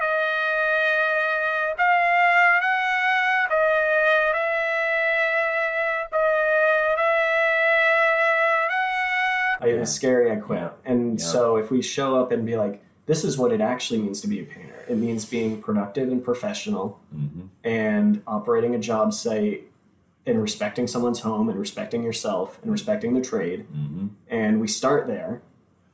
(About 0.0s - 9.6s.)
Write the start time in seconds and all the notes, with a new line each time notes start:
0.00 D#5
1.78 F5
2.60 F#5
3.49 D#5
4.33 E5
6.12 D#5
6.96 E5
8.69 F#5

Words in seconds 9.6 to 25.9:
I, it was scary. I quit. Yeah. And Yeah. so if we show up and be like, this is what it actually means to be a painter. It means being productive and professional hmm and operating a job site and respecting someone's home and respecting yourself and respecting the trade. hmm And we start there.